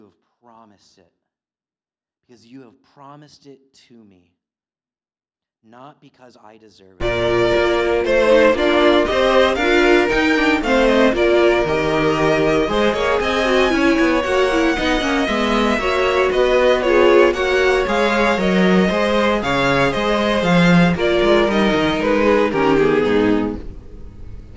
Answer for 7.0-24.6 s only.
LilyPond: <<
  \new Staff \with { instrumentName = "violin" } { \time 4/4 \tempo 4 = 116 d''2 c''4 d''4 | dis''4 f''4 g''4 f''8 dis''8 | d''4 dis''2. | gis''2 fis''2 |
e''2 dis''4 cis''4 | fis''4 f''4 dis''2 | f''4 dis''4 f''4 d''4 | dis''4 b'4 ais'8 gis'4. | }
  \new Staff \with { instrumentName = "violin" } { \time 4/4 ais'2 c''4 f'4 | c''4 ais'2 c''4 | ais'2. c''8 cis''8 | dis''4 cis''2 dis''4~ |
dis''4 cis''4 b'4 gis'4 | cis''2. c''4 | cis''4 c''2 ais'4~ | ais'4. gis'8 g'4 dis'4 | }
  \new Staff \with { instrumentName = "viola" } { \time 4/4 f'2~ f'8 dis'8 d'4 | g'4 f'4 dis'8 d'8 c'4 | f'4 g'2 gis'4~ | gis'8 fis'8 e'4 fis'8 e'8 dis'8 cis'8 |
b4 fis'2 f'4 | fis'4 gis'4 ais'4 gis'4~ | gis'2. f'4 | dis'2 cis'8 b4. | }
  \new Staff \with { instrumentName = "cello" } { \time 4/4 ais,4 ais4 a4 ais4 | c'4 d'4 dis'4 a4 | ais4 dis2 gis8 ais8 | c'4 cis'8 b8 ais4 b8 ais8 |
gis4 ais4 b2 | ais4 gis4 fis4 gis4 | cis4 gis4 f4 ais8 gis8 | g8 dis8 gis4 dis4 gis,4 | }
>>